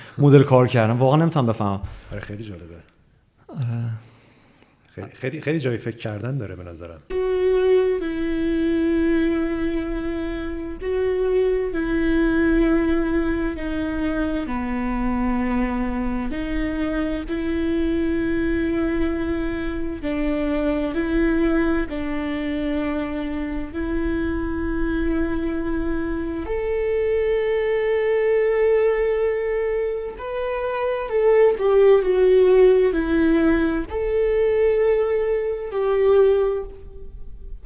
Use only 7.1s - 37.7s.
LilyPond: \new Staff \with { instrumentName = "viola" } { \time 4/4 \tempo 4 = 65 fis'4 e'2. | fis'4 e'2 dis'4 | b2 dis'4 e'4~ | e'2 d'4 e'4 |
d'2 e'2~ | e'4 a'2.~ | a'4 b'4 a'8 g'8 fis'4 | e'4 a'2 g'4 | }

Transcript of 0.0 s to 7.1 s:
مدل کار کردن؟ واقعا نمی‌تونم بفهمم. آره خیلی جالبه. خیلی خیلی خیلی جای فکر کردن داره به نظرم.